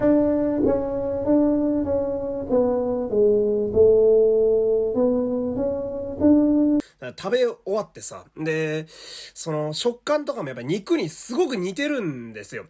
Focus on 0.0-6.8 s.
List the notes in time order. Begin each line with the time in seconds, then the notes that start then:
0.00 D4
0.65 C#4
1.25 D4
1.84 C#4
2.50 B3
3.09 G#3
3.73 A3
4.95 B3
5.56 C#4
6.20 D4